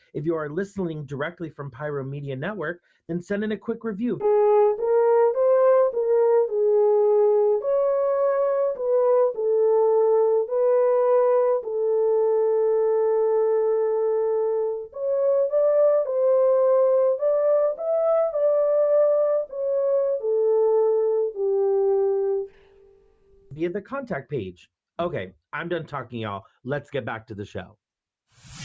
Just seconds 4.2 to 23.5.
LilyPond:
\new Staff \with { instrumentName = "horn" } { \time 4/4 \tempo 4 = 105 gis'4 ais'4 c''4 ais'4 | gis'2 cis''2 | b'4 a'2 b'4~ | b'4 a'2.~ |
a'2~ a'8. cis''4 d''16~ | d''8. c''2 d''4 e''16~ | e''8. d''2 cis''4~ cis''16 | a'2 g'2 | }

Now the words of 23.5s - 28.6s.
via the contact page. Okay, I'm done talking, y'all. Let's get back to the show.